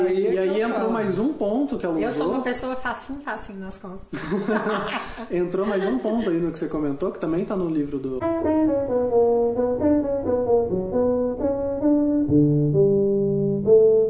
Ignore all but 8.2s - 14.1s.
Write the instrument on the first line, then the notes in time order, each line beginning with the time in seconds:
tuba
8.21 E4
8.44 D#4
8.66 C#4
8.88 B3
9.10 A#3
9.55 B3
9.80 D4
10.02 C#4
10.25 B3
10.46 A#3
10.70 F#3
10.91 B3
11.40 C#4
11.80 D4
12.28 D3
12.72 G3
13.65 A3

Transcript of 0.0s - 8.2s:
Aí é e aí entrou falo. mais um ponto que ela Eu sou usou. uma pessoa facinho, facinho nas contas. Entrou mais um ponto aí no que você comentou, que também está no livro do,